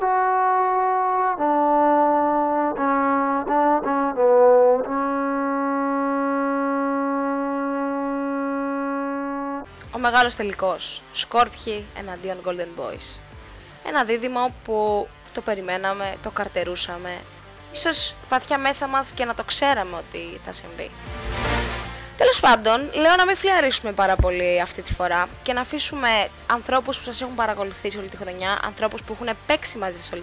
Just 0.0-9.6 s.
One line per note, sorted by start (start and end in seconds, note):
0.00 1.37 F#4
1.37 2.75 D4
2.77 3.46 C#4
3.48 3.82 D4
3.84 4.15 C#4
4.15 4.84 B3
4.84 9.65 C#4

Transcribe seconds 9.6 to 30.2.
Ο μεγάλος τελικός, Σκόρπιοι εναντίον Golden Boys. Ένα δίδυμο που το περιμέναμε, το καρτερούσαμε, ίσως βαθιά μέσα μας και να το ξέραμε ότι θα συμβεί. Τέλος πάντων, λέω να μην φλιαρίσουμε πάρα πολύ αυτή τη φορά και να αφήσουμε ανθρώπους που σας έχουν παρακολουθήσει όλη τη χρονιά, ανθρώπους που έχουν παίξει μαζί σας όλη